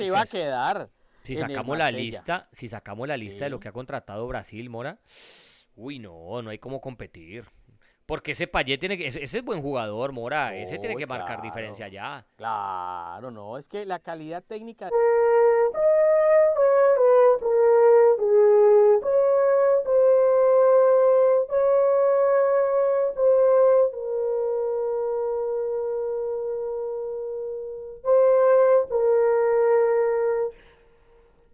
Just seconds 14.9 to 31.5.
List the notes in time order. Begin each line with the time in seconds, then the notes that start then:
14.90 A#4
15.74 D#5
16.56 C#5
16.96 B4
17.41 A#4
18.18 G#4
19.02 C#5
19.85 C5
21.49 C#5
23.15 C5
23.92 A#4
28.04 C5
28.90 A#4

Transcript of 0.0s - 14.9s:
se iba a quedar. Si sacamos la lista, si sacamos la lista de lo que ha contratado Brasil, Mora, uy, no, no hay cómo competir. Porque ese Payet tiene que, ese, ese es buen jugador, Mora, ese tiene que marcar diferencia ya. Claro, no, es que la calidad técnica